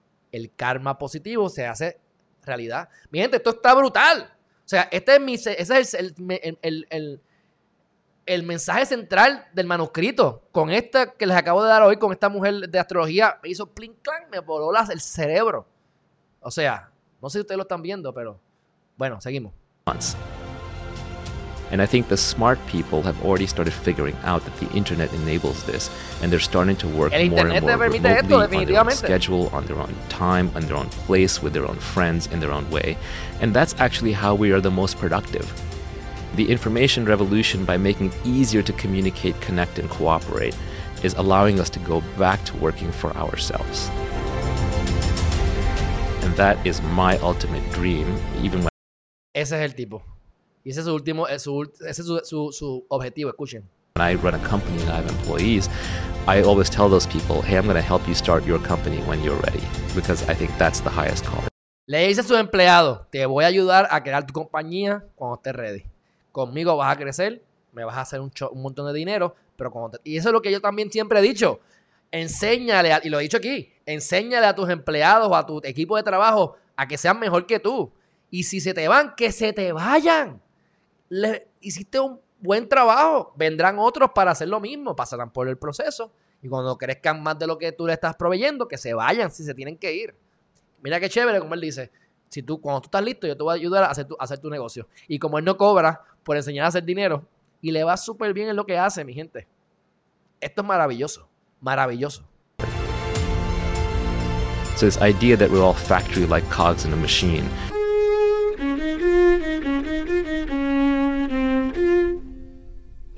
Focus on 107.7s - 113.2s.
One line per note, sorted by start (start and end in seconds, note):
107.70 108.54 G#4
108.59 108.77 C#4
108.77 108.98 D#4
108.99 109.40 F4
109.40 109.61 D#4
109.63 109.84 C#4
109.84 110.05 D#4
110.07 110.24 F4
110.24 110.45 D#4
110.48 111.29 C#4
111.29 111.71 C4
111.75 112.17 F4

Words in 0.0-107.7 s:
el karma positivo se hace realidad. Mi gente, esto está brutal. O sea, este es mi, ese es el, el, el mensaje central del manuscrito. Con esta que les acabo de dar hoy, con esta mujer de astrología, me hizo plin clan, me voló el cerebro. O sea, no sé si ustedes lo están viendo, pero bueno, seguimos. And I think the smart people have already started figuring out that the internet enables this, and they're starting to work more and more remotely esto, on their own schedule, on their own time, on their own place, with their own friends, in their own way. And that's actually how we are the most productive. The information revolution, by making it easier to communicate, connect, and cooperate, is allowing us to go back to working for ourselves. And that is my ultimate dream, even when. Ese es el tipo. Y ese es su último, su, ese es su, su, su objetivo, escuchen. When I run a company and I have employees, I always tell those people, hey, I'm going to help you start your company when you're ready, because I think that's the highest calling. Le dice a sus empleados, te voy a ayudar a crear tu compañía cuando estés ready. Conmigo vas a crecer, me vas a hacer un, un montón de dinero, pero cuando te... Y eso es lo que yo también siempre he dicho. Enséñale, y lo he dicho aquí, enséñale a tus empleados o a tu equipo de trabajo a que sean mejor que tú. Y si se te van, que se te vayan. Le, hiciste un buen trabajo. Vendrán otros para hacer lo mismo, pasarán por el proceso. Y cuando crezcan más de lo que tú le estás proveyendo, que se vayan si se tienen que ir. Mira qué chévere, como él dice. Si tú, cuando tú estás listo, yo te voy a ayudar a hacer tu, hacer tu negocio. Y como él no cobra por enseñar a hacer dinero, y le va súper bien en lo que hace, mi gente. Esto es maravilloso. Maravilloso. So this idea that we're all factory-like cogs in a machine